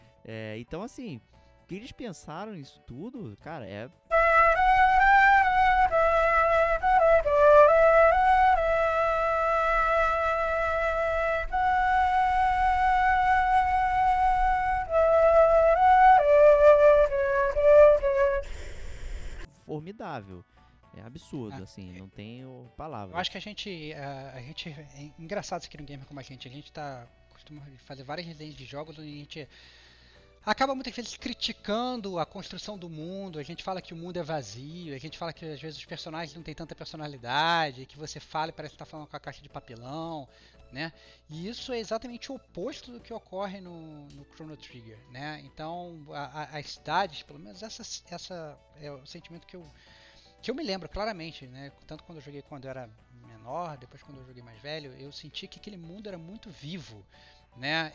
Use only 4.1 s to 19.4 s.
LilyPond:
\new Staff \with { instrumentName = "flute" } { \time 4/4 \tempo 4 = 134 e''4 fis''4 g''4 fis''4 | e''2 fis''8 e''8 d''4 | e''4 fis''4 e''2~ | e''1~ |
e''8 fis''2.~ fis''8~ | fis''1 | e''2 fis''4 d''4~ | d''4 cis''4 d''4 cis''4 | }